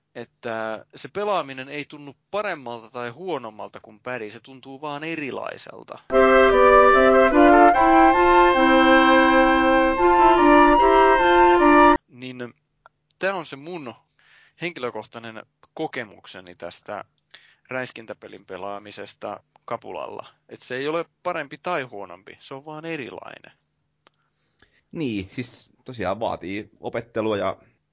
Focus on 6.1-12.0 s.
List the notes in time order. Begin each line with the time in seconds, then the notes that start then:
6.10 C4 G4 C5 E5
6.50 B3 D5
6.93 C4 E5
7.12 C5
7.31 D4 F4 B4 F5
7.51 A4
7.73 E4 C5 G5
8.12 F4 A5
8.53 C4 E4 G5
9.96 F4 A5
10.18 E4
10.36 D4 D5 A#5
10.78 E4 G4 C5
11.17 F4 A5
11.58 D4 D5 A#5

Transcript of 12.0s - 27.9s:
Niin tämä on se mun henkilökohtainen kokemukseni tästä räiskintäpelin pelaamisesta kapulalla. Että se ei ole parempi tai huonompi, se on vaan erilainen. Niin, siis tosiaan vaatii opettelua ja